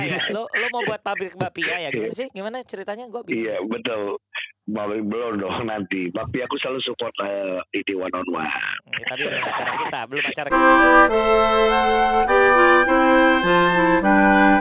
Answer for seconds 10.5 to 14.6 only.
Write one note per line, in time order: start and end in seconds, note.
10.50 10.79 C4
10.50 11.09 E4
10.50 11.09 G4
10.50 10.79 C5
10.79 11.07 B3
10.79 11.09 D5
11.07 12.25 A3
11.07 12.26 A4
11.07 12.26 C5
11.07 11.69 E5
11.69 12.27 F#5
12.26 12.85 B3
12.26 12.54 G4
12.26 12.86 D5
12.26 13.42 G5
12.54 12.83 F4
12.85 13.42 C4
12.85 13.42 E4
12.85 14.03 C5
13.42 14.00 F3
13.42 13.71 F4
13.42 14.00 A5
13.74 14.02 E4
14.00 14.59 G3
14.00 14.60 D4
14.00 14.61 B4
14.00 14.61 G5